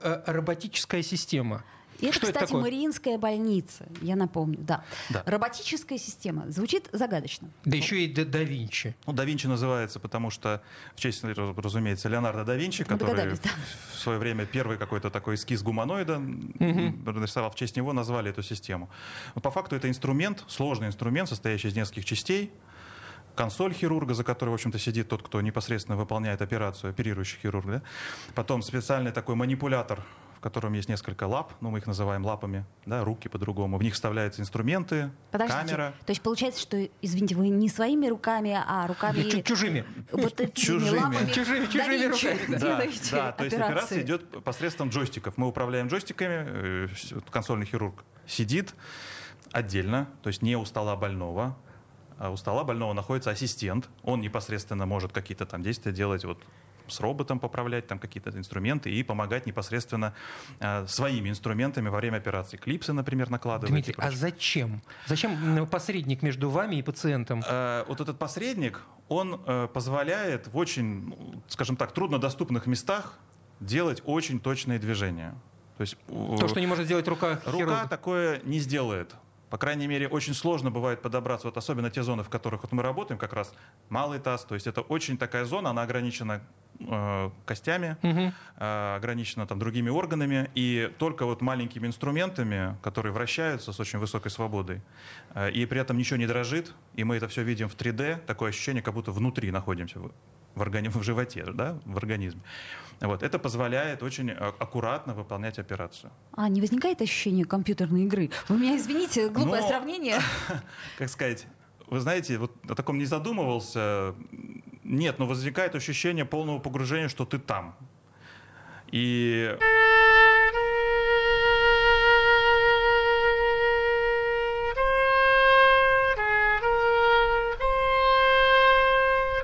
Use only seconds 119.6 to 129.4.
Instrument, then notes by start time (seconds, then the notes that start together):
oboe
119.60 A4
120.52 A#4
124.76 C5
126.16 G#4
126.61 A#4
127.59 C5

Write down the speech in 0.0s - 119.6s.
а, роботическая система. И это, Что это кстати, такое? Мариинская больница, я напомню, да. Да. Роботическая система. Звучит загадочно. Да еще и да, да Винчи. Ну, да Винчи называется, потому что, в честь, раз- разумеется, Леонардо да Винчи, Мы который да. в свое время первый какой-то такой эскиз гуманоида м, нарисовал, в честь него назвали эту систему. Но по факту это инструмент, сложный инструмент, состоящий из нескольких частей. Консоль хирурга, за которой, в общем-то, сидит тот, кто непосредственно выполняет операцию, оперирующий хирург. да. Потом специальный такой манипулятор, котором есть несколько лап, ну, мы их называем лапами, да, руки по-другому. В них вставляются инструменты, Подождите. камера. То есть получается, что, извините, вы не своими руками, а руками... Чу- Чужими. Вот этими Чужими. лапами Чужими- да чужими руками, да. делаете Да, то есть операция идет посредством джойстиков. Мы управляем джойстиками, э, консольный хирург сидит отдельно, то есть не у стола больного, а у стола больного находится ассистент. Он непосредственно может какие-то там действия делать, вот с роботом поправлять там какие-то инструменты и помогать непосредственно э, своими инструментами во время операции. Клипсы, например, накладывать. Дмитрий, а зачем? Зачем посредник между вами и пациентом? Э, вот этот посредник, он э, позволяет в очень, скажем так, труднодоступных местах делать очень точные движения. То есть То, что не может сделать рука рука хирурга. такое не сделает. По крайней мере, очень сложно бывает подобраться, вот особенно те зоны, в которых вот мы работаем, как раз малый таз, то есть это очень такая зона, она ограничена э, костями, Мгм. э, ограничена там другими органами, и только вот маленькими инструментами, которые вращаются с очень высокой свободой, э, и при этом ничего не дрожит, и мы это все видим в 3D, такое ощущение, как будто внутри находимся в, органи- в животе, да, в организме. Вот. Это позволяет очень а- аккуратно выполнять операцию. А не возникает ощущение компьютерной игры? Вы меня извините, глупое Но- сравнение. Как сказать, вы знаете, вот о таком не задумывался. Нет, но возникает ощущение полного погружения, что ты там. И